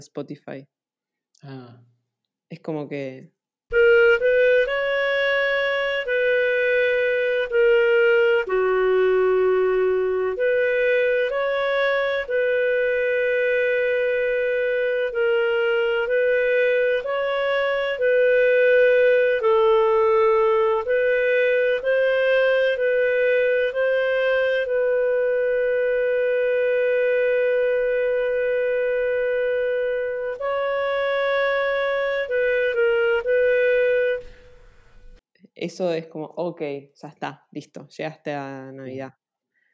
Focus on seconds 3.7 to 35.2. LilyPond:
\new Staff \with { instrumentName = "clarinet" } { \time 4/4 \tempo 4 = 63 ais'8 b'8 cis''4. b'4. | ais'4 fis'2 b'4 | cis''4 b'2. | ais'4 b'4 cis''4 b'4~ |
b'8 a'4. b'4 c''4 | b'4 c''4 b'2~ | b'1 | cis''2 b'8 ais'8 b'4 | }